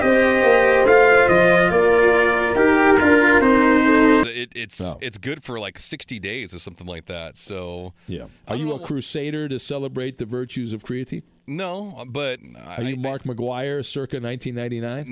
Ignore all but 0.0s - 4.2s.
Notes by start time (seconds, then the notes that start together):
0.00 C4 G4 C5 D#5
0.42 A#3
0.85 A3 F4 F5
1.28 F3 D#5
1.69 A#3 A#4 D5
2.54 D#4 G4 A#4
3.00 D4 F4
3.40 C4 D#4 C5
3.85 A4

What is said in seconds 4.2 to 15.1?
It, it's Oh. it's good for like sixty days or something like that. So Yeah. Are you don't a crusader to celebrate the virtues of creatine? no, but Are you Mark McGwire, circa 1999?